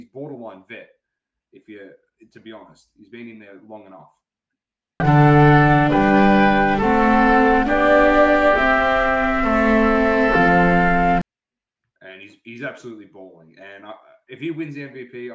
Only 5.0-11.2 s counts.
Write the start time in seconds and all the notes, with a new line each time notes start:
5.00 D3 D4 A4 F#5
5.90 G3 B4 G5
6.77 A3 C4 A4 F#5
7.65 B3 D4 G4 D5
8.56 C4 E5
9.43 A3 A4
10.32 F3 F5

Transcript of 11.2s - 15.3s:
and he's he's absolutely balling. And I, if he wins the MVP,